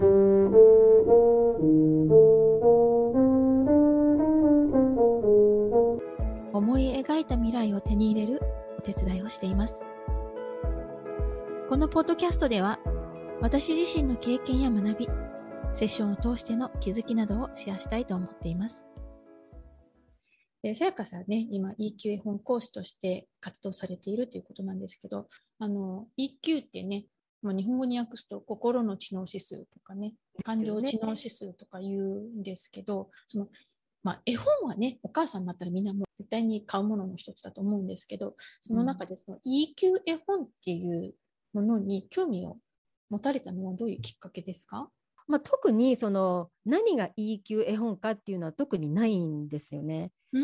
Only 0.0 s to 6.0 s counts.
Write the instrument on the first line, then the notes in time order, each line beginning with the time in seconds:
tuba
0.00 G3
0.51 A3
1.07 A#3
1.58 D#3
2.09 A3
2.61 A#3
3.13 C4
3.65 D4
4.18 D#4
4.42 D4
4.72 C4
4.96 A#3
5.21 G#3
5.71 A#3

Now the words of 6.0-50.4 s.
思い描いた未来を手に入れるお手伝いをしています。このポッドキャストでは、私自身の経験や学び、セッションを通しての気づきなどをシェアしたいと思っています。で、さやかさんね、今 EQ 絵本講師として活動されているということなんですけど、あの、EQ ってね、まあ、日本語に訳すと心の知能指数とかね、感情知能指数とか言うんですけど、その、まあ、絵本はね、お母さんだったらみんなもう絶対に買うものの一つだと思うんですけど、その中でその EQ 絵本っていう ものに興味を持たれたのはどういうきっかけですか？まあ、特にその何が E 級絵本かっていうのは特にないんですよね。